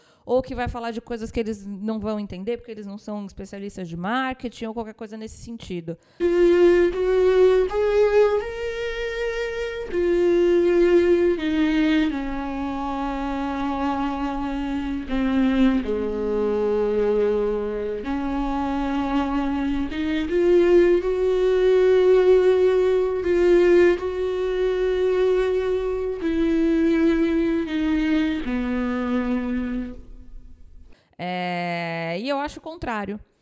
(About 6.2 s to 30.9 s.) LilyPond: \new Staff \with { instrumentName = "viola" } { \time 4/4 \tempo 4 = 81 f'4 fis'4 gis'4 ais'4~ | ais'4 f'2 dis'4 | cis'1 | c'4 gis2. |
cis'2~ cis'8 dis'8 f'4 | fis'2. f'4 | fis'2. e'4~ | e'4 dis'4 b2 | }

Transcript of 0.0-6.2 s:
ou que vai falar de coisas que eles não vão entender porque eles não são especialistas de marketing ou qualquer coisa nesse sentido.